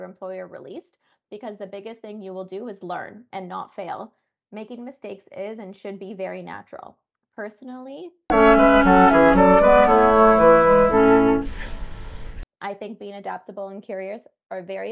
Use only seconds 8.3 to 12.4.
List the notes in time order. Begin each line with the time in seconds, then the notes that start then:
8.30 A3 C#4 C#5 E5
8.56 G#3 B4
8.84 F#3 A4 F#5
9.09 E3 G#4 E5
9.33 F#3 A4 D5
9.60 G#3 B3 B4
9.85 A3 E4 C#5
10.14 A3
10.38 E3 B4
10.64 G#3
10.88 A2 C#4 A4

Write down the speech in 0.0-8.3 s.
employer released, because the biggest thing you will do is learn and not fail. Making mistakes is and should be very natural. Personally,